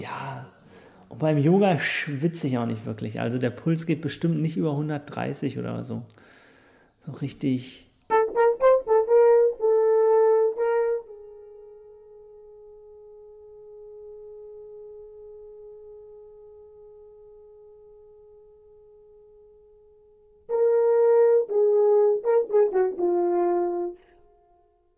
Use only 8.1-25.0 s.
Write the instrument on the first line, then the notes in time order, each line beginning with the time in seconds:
horn
8.10 A4
8.34 A#4
8.60 C5
8.86 A4
9.07 A#4
9.59 A4
10.57 A#4
11.06 G#4
20.49 A#4
21.48 G#4
22.23 A#4
22.49 G#4
22.72 F#4
22.98 F4